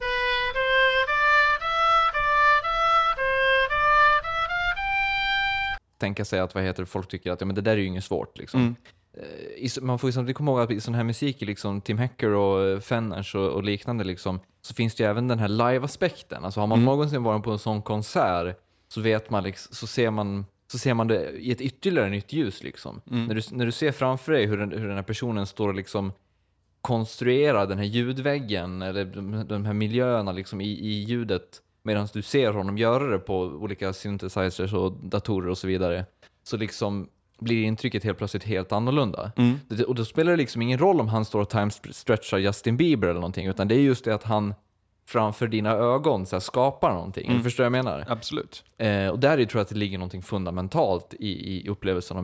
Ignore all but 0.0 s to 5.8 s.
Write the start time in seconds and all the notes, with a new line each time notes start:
0.00 B4
0.54 C5
1.06 D5
1.59 E5
2.13 D5
2.62 E5
3.17 C5
3.69 D5
4.22 E5
4.48 F5
4.76 G5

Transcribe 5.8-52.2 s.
tänka sig att vad heter folk tycker att ja, men det där är ju inget svårt. Liksom. Mm. Eh, i, man får ju samtidigt komma ihåg att i sån här musik, liksom Tim Hacker och eh, Fenners och, och liknande, liksom, så finns det ju även den här live-aspekten. Alltså har man Mm. någonsin varit på en sån konsert så vet man, liksom, så ser man så ser man det i ett ytterligare nytt ljus. Liksom. Mm. När, du, när du ser framför dig hur den, hur den här personen står och liksom konstruerar den här ljudväggen eller de, de här miljöerna liksom i, i ljudet medan du ser honom göra det på olika synthesizers och datorer och så vidare. Så liksom blir intrycket helt plötsligt helt annorlunda. Mm. Det- Och då spelar det liksom ingen roll om han står och time-stretchar Justin Bieber eller någonting, utan det är just det att han framför dina ögon så här, skapar någonting. Mm. Du förstår vad jag menar? Absolut. Eh, och där är- tror jag att det ligger någonting fundamentalt i, i upplevelsen av